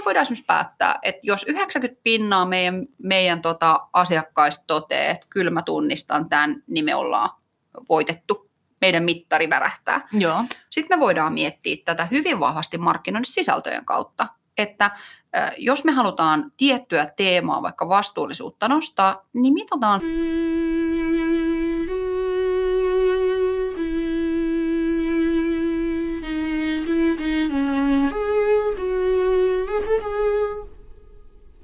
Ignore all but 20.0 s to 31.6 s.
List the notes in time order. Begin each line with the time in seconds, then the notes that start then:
20.00 E4
21.87 F#4
23.76 E4
26.22 D#4
26.86 E4
27.18 D#4
27.49 C#4
28.11 G#4
28.77 F#4
29.67 G#4
29.86 A4
30.01 G#4